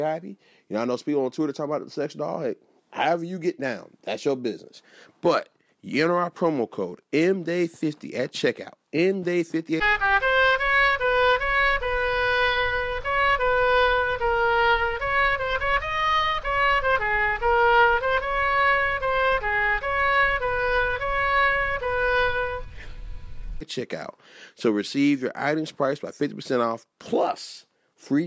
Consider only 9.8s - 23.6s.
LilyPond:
\new Staff \with { instrumentName = "oboe" } { \time 4/4 \tempo 4 = 150 gis'8 g'8 c''4 cis''4 b'4 | cis''4 b'2. | cis''4 b'2 ais'4~ | ais'4 cis''4 c''8 cis''8 dis''4~ |
dis''8 cis''4 c''8 gis'4 ais'4~ | ais'8 c''8 cis''2 c''4 | gis'4 cis''4. b'4. | cis''2 b'2 | }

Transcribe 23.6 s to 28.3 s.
at checkout. So receive your items priced by 50% off plus free